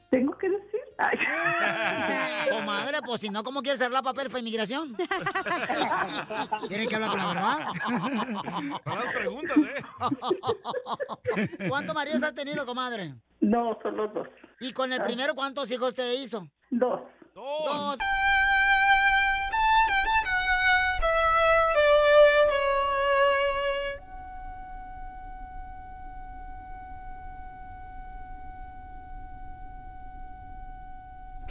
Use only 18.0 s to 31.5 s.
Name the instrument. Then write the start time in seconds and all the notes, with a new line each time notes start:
violin
18.00 G5
19.51 A5
19.88 G5
20.05 A5
20.24 F#5
21.01 E5
21.74 D5
22.49 C#5
23.98 F#5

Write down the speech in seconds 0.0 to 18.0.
¿Tengo que decir? Comadre, pues si no, ¿cómo quieres hacer la papel para inmigración? Tienen que hablar con la verdad. Son las preguntas, ¿eh? ¿Cuántos maridos has tenido, comadre? No, solo dos. ¿Y con el primero cuántos hijos te hizo? Dos. Dos.